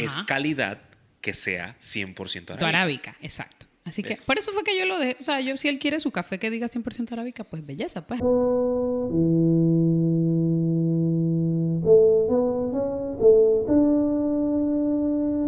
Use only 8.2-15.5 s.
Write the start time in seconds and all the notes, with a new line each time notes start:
8.20 B3
9.09 E3
11.84 A3
12.28 B3
12.72 C#4
13.20 A3
13.67 D4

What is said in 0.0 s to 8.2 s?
es calidad que sea 100% Tu arábica. arábica, exacto. Así que ¿Ves? por eso fue que yo lo dejé. O sea, yo, si él quiere su café que diga 100% arábica, pues belleza, pues